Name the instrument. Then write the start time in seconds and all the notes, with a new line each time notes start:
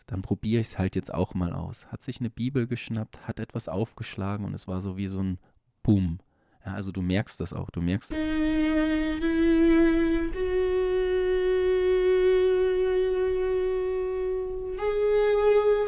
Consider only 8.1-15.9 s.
viola
8.11 D#4
9.21 E4
10.34 F#4
14.78 G#4